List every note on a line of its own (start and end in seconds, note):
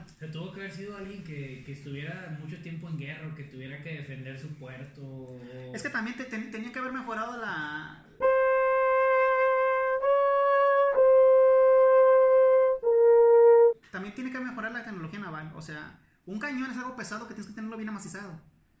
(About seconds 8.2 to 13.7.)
8.20 10.01 C5
10.01 10.93 C#5
10.94 12.79 C5
12.82 13.73 A#4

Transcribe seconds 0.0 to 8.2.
O sea, tuvo que haber sido alguien que, que estuviera mucho tiempo en guerra o que tuviera que defender su puerto. o- Es que también te- te- tenía que haber mejorado la...